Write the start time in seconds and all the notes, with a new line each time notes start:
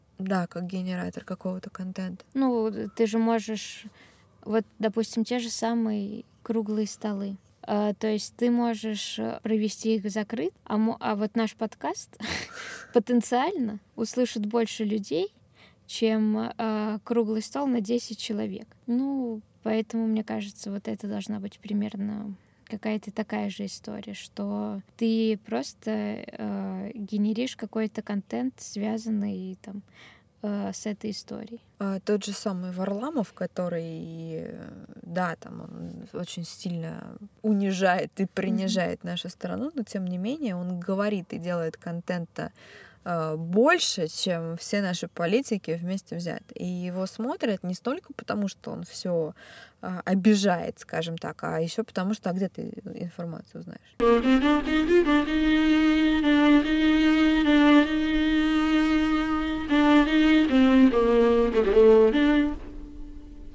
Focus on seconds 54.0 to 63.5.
54.00 A#3
54.23 C4
54.41 D4
54.66 D#4
54.88 F4
55.05 D4
55.26 D#4
56.22 D4
56.64 D#4
57.45 D4
57.85 D#4
59.69 D4
60.06 D#4
60.49 C4
60.91 A#3
61.53 A3
61.64 G3
61.72 A3
62.12 D4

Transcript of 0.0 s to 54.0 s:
Да, как генератор какого-то контента. Ну, ты же можешь, вот, допустим, те же самые круглые столы. А, то есть ты можешь э, провести их закрыт, а, а вот наш подкаст потенциально услышит больше людей, чем а, круглый стол на 10 человек. Ну, поэтому, мне кажется, вот это должна быть примерно какая-то такая же история, что ты просто э, генеришь какой-то контент, связанный там э, с этой историей. А, тот же самый Варламов, который, да, там он очень сильно унижает и принижает mm-hmm. нашу страну, но тем не менее он говорит и делает контента Э, больше, чем все наши политики вместе взяты. И его смотрят не столько потому, что он все э, обижает, скажем так, а еще потому, что а где ты информацию узнаешь?